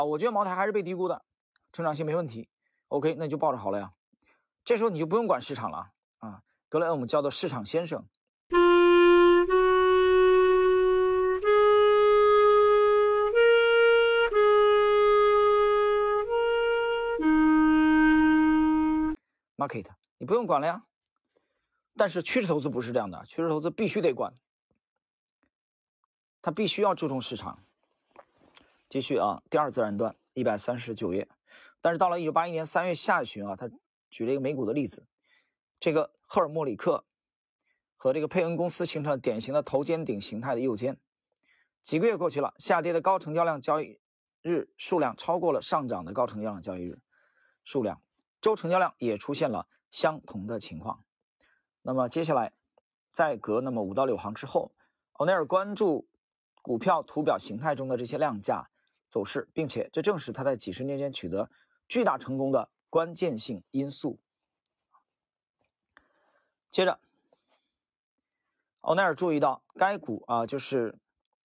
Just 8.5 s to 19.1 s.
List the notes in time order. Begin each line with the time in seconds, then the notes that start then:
8.51 F4
9.46 F#4
11.42 G#4
13.32 A#4
14.31 G#4
16.24 A#4
17.19 D#4